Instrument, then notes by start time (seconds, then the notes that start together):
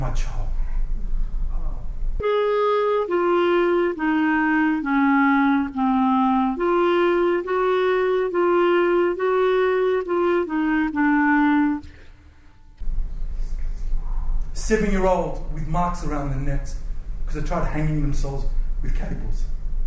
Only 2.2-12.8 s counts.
clarinet
2.20 G#4
3.07 F4
3.95 D#4
4.82 C#4
5.74 C4
6.56 F4
7.44 F#4
8.30 F4
9.16 F#4
10.05 F4
10.45 D#4
10.92 D4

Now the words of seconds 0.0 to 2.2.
my child.